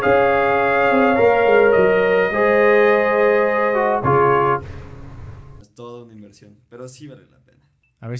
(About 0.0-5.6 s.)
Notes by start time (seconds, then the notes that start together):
0.00 C#4 G#4 C#5 F5
0.90 C4
1.15 A#3 A#4
1.45 G#3
1.72 F#3 D#5
2.30 G#3 G#4 C5
3.74 F#4
4.03 C#3 F4 G#4 C#5